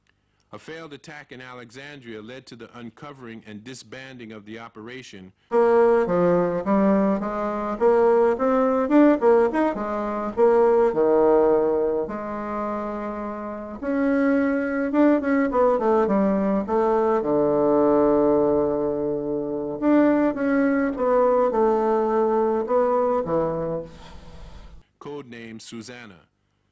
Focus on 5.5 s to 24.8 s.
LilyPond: \new Staff \with { instrumentName = "bassoon" } { \time 4/4 \tempo 4 = 105 ais4 f4 g4 gis4 | ais4 c'4 d'8 ais8 dis'8 gis8~ | gis8 ais4 dis2 gis8~ | gis2~ gis8 cis'4.~ |
cis'8 d'8 cis'8 b8 a8 g4 a8~ | a8 d2.~ d8~ | d4 d'4 cis'4 b4 | a2 b4 e4 | }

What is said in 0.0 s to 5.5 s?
A failed attack in Alexandria led to the uncovering and disbanding of the operation,